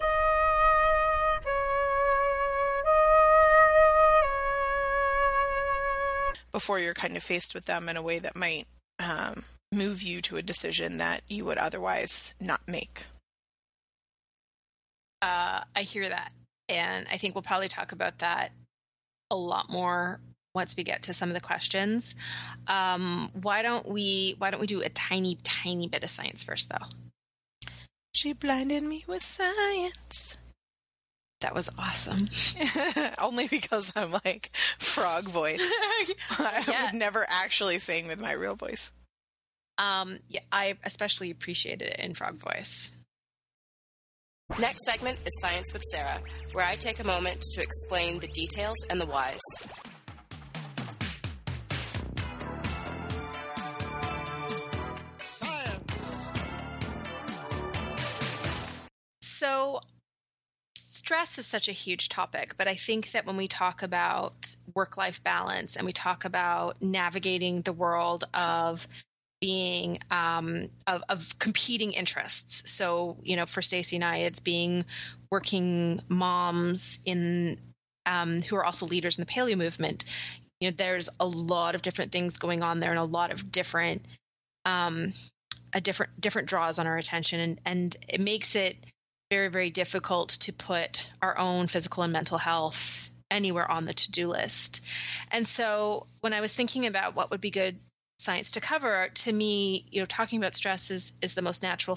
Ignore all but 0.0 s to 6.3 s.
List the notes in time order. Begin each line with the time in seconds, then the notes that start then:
0.00 D#5
1.44 C#5
2.84 D#5
4.22 C#5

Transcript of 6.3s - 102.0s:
before you're kind of faced with them in a way that might um, move you to a decision that you would otherwise not make. Uh, I hear that, and I think we'll probably talk about that a lot more once we get to some of the questions. Um, why don't we Why don't we do a tiny, tiny bit of science first, though? She blinded me with science. That was awesome. Only because I'm like frog voice. I yeah. would never actually sing with my real voice. Um, yeah, I especially appreciated it in frog voice. Next segment is Science with Sarah, where I take a moment to explain the details and the whys. So stress is such a huge topic, but I think that when we talk about work life balance and we talk about navigating the world of being um, of, of, competing interests. So, you know, for Stacy and I, it's being working moms in um, who are also leaders in the paleo movement. You know, there's a lot of different things going on there, and a lot of different, um, a different different draws on our attention, and and it makes it very very difficult to put our own physical and mental health anywhere on the to-do list. And so when I was thinking about what would be good science to cover, to me, you know, talking about stress is is the most natural